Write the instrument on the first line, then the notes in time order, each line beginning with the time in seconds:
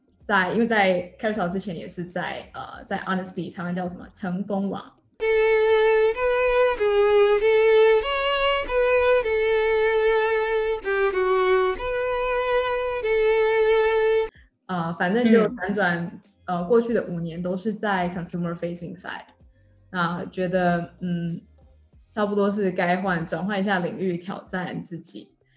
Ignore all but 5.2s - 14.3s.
violin
5.20 A4
6.14 B4
6.78 G#4
7.41 A4
8.02 C#5
8.67 B4
9.23 A4
10.84 G4
11.13 F#4
11.78 B4
13.02 A4